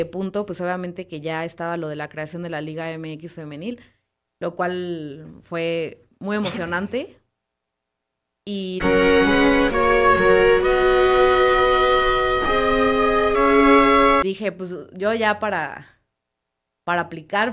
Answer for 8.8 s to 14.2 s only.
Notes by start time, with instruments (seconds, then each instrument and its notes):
8.80 double bass F#3, viola C#4 A#4, oboe F#5
9.24 double bass G#3, viola B4
9.70 double bass A#3, viola F#4 C#5, oboe C#5
10.15 double bass F#3, viola A#4
10.60 double bass B3, viola B4, oboe D#5
12.44 double bass C4, viola G#4 D#5
13.33 double bass C#4, viola C#5, oboe E5